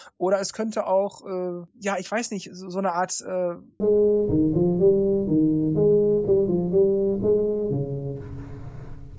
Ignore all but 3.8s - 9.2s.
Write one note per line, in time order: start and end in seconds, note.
3.80 4.28 G#3
4.29 4.53 D#3
4.54 4.79 F3
4.79 5.27 G3
5.27 5.75 D#3
5.75 6.23 G#3
6.26 6.48 G3
6.48 6.71 F3
6.71 7.20 G3
7.22 7.70 G#3
7.70 8.18 C#3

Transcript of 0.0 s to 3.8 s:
Oder es könnte auch, äh, ja, ich weiß nicht, so, so eine Art äh,